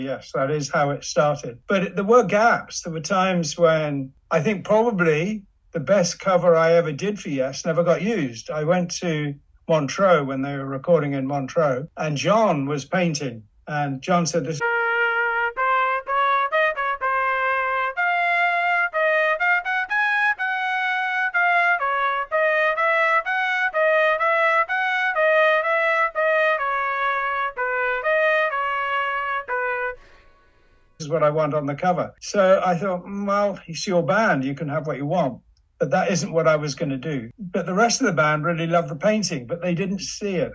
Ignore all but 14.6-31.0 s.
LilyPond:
\new Staff \with { instrumentName = "trumpet" } { \time 4/4 \tempo 4 = 125 ais'2 c''4 cis''4 | dis''8 cis''8 c''2 f''4~ | f''4 dis''4 f''8 fis''8 gis''4 | fis''2 f''4 cis''4 |
dis''4 e''4 fis''4 dis''4 | e''4 fis''4 dis''4 e''4 | dis''4 cis''2 b'4 | dis''4 cis''2 b'4 | }